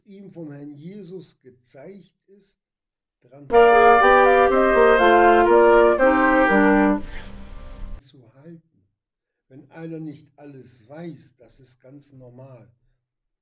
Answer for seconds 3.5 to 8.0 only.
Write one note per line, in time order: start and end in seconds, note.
3.50 4.00 A#3
3.50 3.72 A#4
3.50 4.50 D5
3.50 4.01 F5
3.72 3.96 G#4
4.00 4.49 B3
4.00 4.98 G4
4.00 4.25 G5
4.25 4.50 F5
4.49 4.74 C4
4.49 5.44 C5
4.49 4.98 D#5
4.74 4.98 A#3
4.98 5.47 A3
4.98 5.97 F4
4.98 5.47 F5
5.44 5.97 A#3
5.44 5.94 A#4
5.51 5.97 D5
5.97 6.48 C4
5.97 6.49 D#4
5.97 6.97 G4
5.97 6.46 C5
6.46 6.99 G3
6.46 6.99 D4
6.46 6.96 A#4